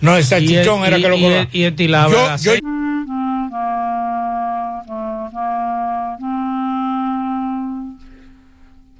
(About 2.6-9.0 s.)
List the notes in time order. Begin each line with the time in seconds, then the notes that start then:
2.60 D4
3.04 C4
3.49 A#3
4.84 A3
5.31 A#3
6.18 C4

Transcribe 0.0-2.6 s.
No, el salchichón y era y- que lo y colgaba. el- Y estilaba el Yo, yo aceite.